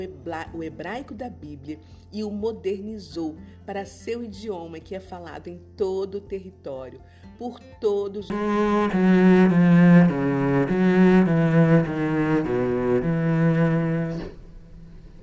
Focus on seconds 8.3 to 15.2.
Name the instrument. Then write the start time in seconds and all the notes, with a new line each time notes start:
cello
8.30 G#3
8.93 F#3
9.50 F3
10.09 C#3
10.69 F#3
11.26 E3
11.86 D#3
12.44 B2
13.02 E3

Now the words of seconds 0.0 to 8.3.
o hebraico da Bíblia e o modernizou para seu idioma que é falado em todo o território por todos